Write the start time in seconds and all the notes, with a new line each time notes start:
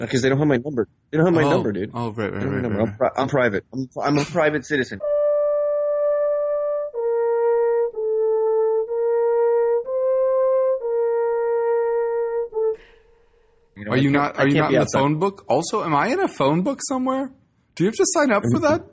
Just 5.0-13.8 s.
5.00 D5
6.94 A#4
7.93 A4
8.87 A#4
9.84 C5
10.80 A#4
12.52 A4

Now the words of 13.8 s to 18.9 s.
You know. Are you can't- Are you not in the phone book? Also, am I in a phone book somewhere? Do you have to sign up for that?